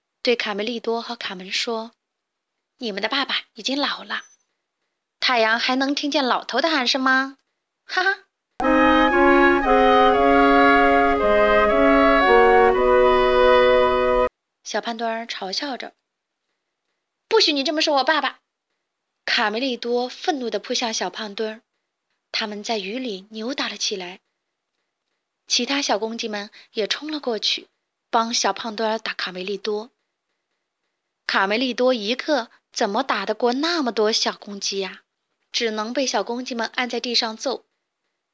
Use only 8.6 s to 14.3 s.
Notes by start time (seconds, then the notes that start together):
8.60 C4 D#4 D#5 G#5
9.09 C#4 F4 C#5
9.61 C4 G#4 D#5 F#5
10.12 C#4 C#5 F5
11.19 G#3 C5 D#5
11.68 C#4 C#5 E5
12.20 F#4 F#5
12.27 A#3
12.73 B3 B4 D#5